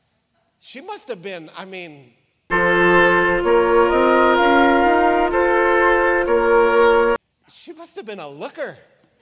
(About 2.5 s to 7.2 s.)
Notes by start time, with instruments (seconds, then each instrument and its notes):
2.50 bassoon F3, clarinet F4, oboe A4, flute C5
3.43 bassoon A#3, oboe A#4, flute C#5
3.89 bassoon C4, flute D#5
4.36 bassoon C#4, flute F5
4.85 bassoon D#4
5.31 bassoon F4, oboe A4, flute C5
6.26 bassoon A#3, oboe A#4, flute C#5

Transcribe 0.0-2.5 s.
She must have been, I mean,